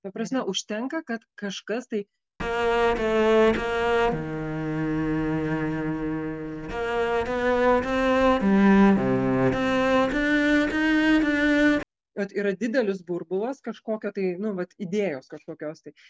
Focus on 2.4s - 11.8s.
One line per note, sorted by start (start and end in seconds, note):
2.40 2.97 A#3
2.97 3.54 A3
3.56 4.12 A#3
4.12 6.69 D#3
6.70 7.26 A#3
7.26 7.83 B3
7.83 8.40 C4
8.41 8.96 G3
8.96 9.52 C3
9.52 10.10 C4
10.11 10.69 D4
10.70 11.22 D#4
11.22 11.79 D4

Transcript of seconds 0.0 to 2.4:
Ta prasme, mm. užtenka, kad kažkas tai